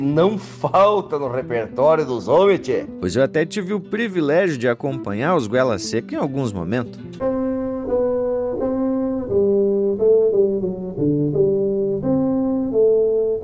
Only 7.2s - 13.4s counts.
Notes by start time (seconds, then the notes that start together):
7.20 C4
7.87 B3
8.59 C4
9.29 G3
9.99 A3
10.32 G3
10.60 F#3
10.98 D3
11.33 G3
12.02 C4
12.71 A3